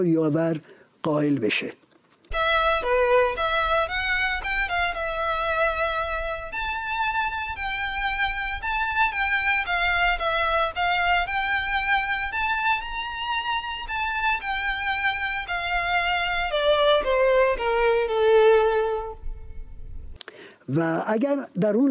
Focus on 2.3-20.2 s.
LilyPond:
\new Staff \with { instrumentName = "violin" } { \time 4/4 \tempo 4 = 114 e''4 b'4 e''4 fis''4 | g''8 f''8 e''2. | a''2 g''2 | a''4 g''4 f''4 e''4 |
f''4 g''2 a''4 | ais''2 a''4 g''4~ | g''4 f''2 d''4 | c''4 ais'4 a'2 | }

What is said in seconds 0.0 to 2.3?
و یاور قائل بشه.